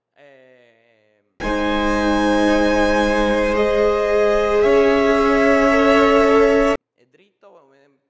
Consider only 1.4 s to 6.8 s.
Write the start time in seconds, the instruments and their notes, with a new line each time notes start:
1.40 cello G#3, viola D#4, violin C5 G#5
3.54 viola G#4, violin D#5
4.62 cello C#4, violin C#5 E5
5.70 viola A4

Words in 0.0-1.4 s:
e,